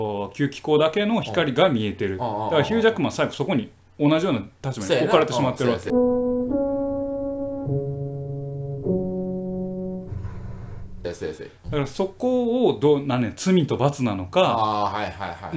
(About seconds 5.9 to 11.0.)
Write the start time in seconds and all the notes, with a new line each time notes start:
5.90 B3
6.49 C#4
7.65 C#3
8.86 F#3